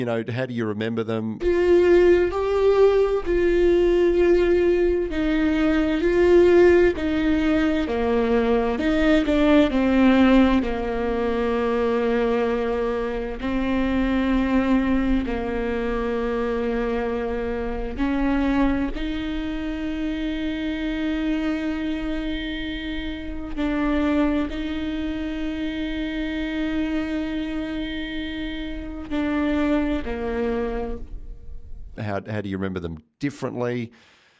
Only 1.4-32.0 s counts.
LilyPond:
\new Staff \with { instrumentName = "viola" } { \time 4/4 \tempo 4 = 65 f'4 g'4 f'2 | dis'4 f'4 dis'4 ais4 | dis'8 d'8 c'4 ais2~ | ais4 c'2 ais4~ |
ais2 cis'4 dis'4~ | dis'1 | d'4 dis'2.~ | dis'2 d'4 ais4 | }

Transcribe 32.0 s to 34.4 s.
How how do you remember them differently?